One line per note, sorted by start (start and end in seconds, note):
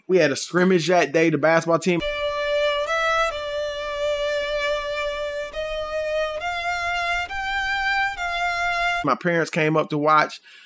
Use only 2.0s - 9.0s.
2.00 2.87 D5
2.87 3.30 E5
3.30 5.51 D5
5.53 6.40 D#5
6.40 7.28 F5
7.29 8.16 G5
8.16 9.04 F5